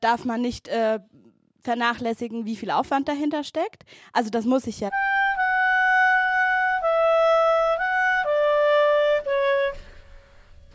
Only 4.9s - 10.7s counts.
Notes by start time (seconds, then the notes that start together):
4.90 G5
5.36 F#5
6.81 E5
7.77 F#5
8.24 D5
9.25 C#5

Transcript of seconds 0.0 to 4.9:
darf man nicht äh, vernachlässigen, wie viel Aufwand dahinter steckt. Also das muss ich ja